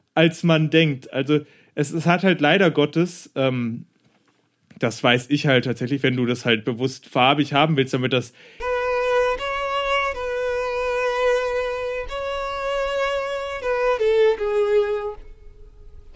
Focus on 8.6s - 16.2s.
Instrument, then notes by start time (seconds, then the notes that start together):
violin
8.60 B4
9.38 C#5
10.14 B4
12.09 C#5
13.61 B4
13.98 A4
14.38 G#4